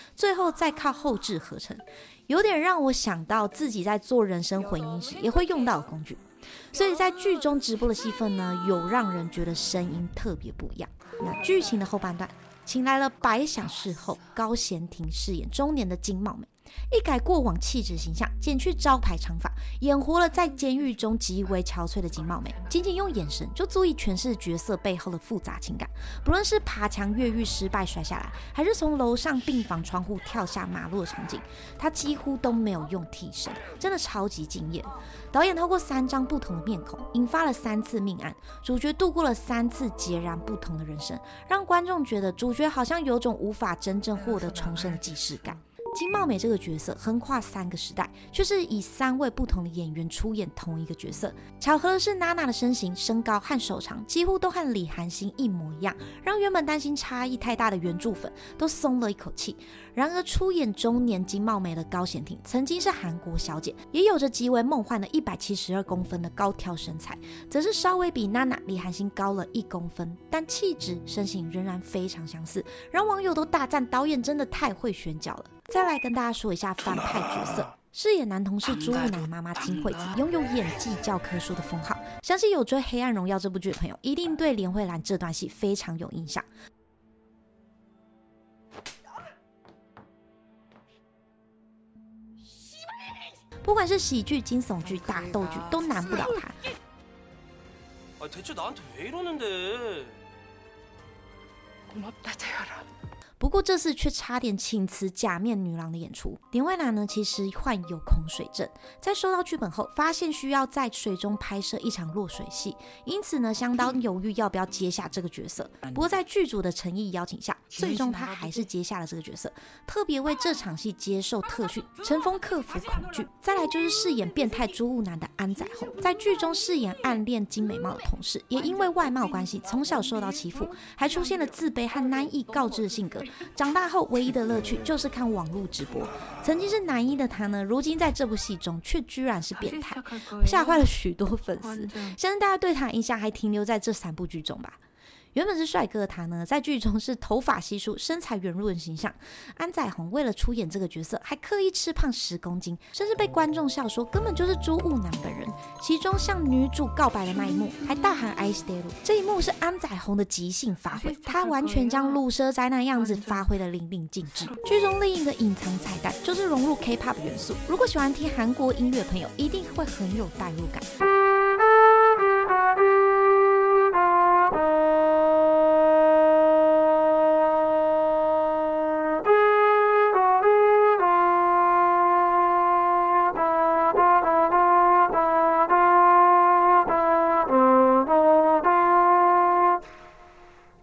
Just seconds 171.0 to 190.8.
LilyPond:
\new Staff \with { instrumentName = "trombone" } { \time 4/4 \tempo 4 = 102 g'4 a'4 g'8 fis'8 g'4~ | g'4 f'4 dis'2~ | dis'1~ | dis'2 gis'4. fis'8 |
gis'4 f'2.~ | f'4 e'4 f'8 e'8 f'4 | e'4 f'2 e'4 | c'4 dis'4 f'2 | }